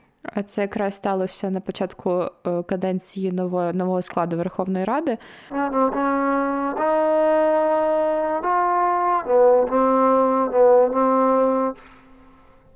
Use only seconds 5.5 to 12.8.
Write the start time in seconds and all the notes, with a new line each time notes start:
5.50 C#4
5.71 C4
5.92 C#4
6.78 D#4
8.42 F4
9.25 B3
9.67 C4
10.50 B3
10.91 C4